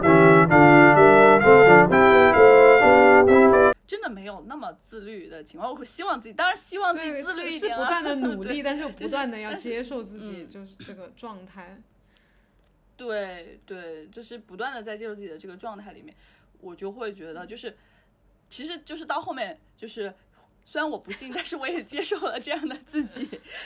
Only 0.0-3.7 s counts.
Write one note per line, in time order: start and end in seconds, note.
0.00 0.49 E3
0.00 0.47 G4
0.00 0.49 E5
0.06 0.48 C#4
0.48 0.95 D3
0.48 1.41 D4
0.48 0.96 F4
0.48 0.95 F5
0.95 1.41 G3
0.95 1.44 A#4
0.95 1.39 E5
1.39 1.66 A3
1.39 1.65 C4
1.39 1.87 A4
1.39 1.86 F5
1.66 1.89 F3
1.66 1.89 D4
1.87 2.11 C4
1.87 2.79 E4
1.87 2.33 G4
1.87 2.33 G5
2.11 2.34 B3
2.33 2.82 A3
2.33 2.80 C5
2.33 3.26 F5
2.79 3.28 B3
2.79 3.26 D4
2.79 3.73 G4
3.26 3.51 C4
3.26 3.73 E4
3.26 3.50 E5
3.52 3.73 B3
3.52 3.73 D5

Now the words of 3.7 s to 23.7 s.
真的没有那么自律的情况，我会希望自己，当然希望自己自律一点。是不断的努 力，但是又不断的要接受自己，就是这个状态。对对，就是不断的在接受自己的这个状态里面，我就会觉得，就是，其实就是到后面，就是虽然我不信，但是我也接受了这样的自己，